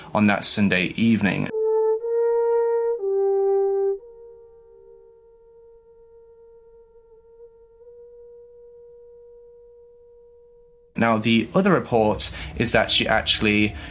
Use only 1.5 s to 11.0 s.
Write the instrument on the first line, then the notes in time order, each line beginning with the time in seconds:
horn
1.50 A4
2.00 A#4
2.98 G4
3.98 A#4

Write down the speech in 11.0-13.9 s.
Now the other report is that she actually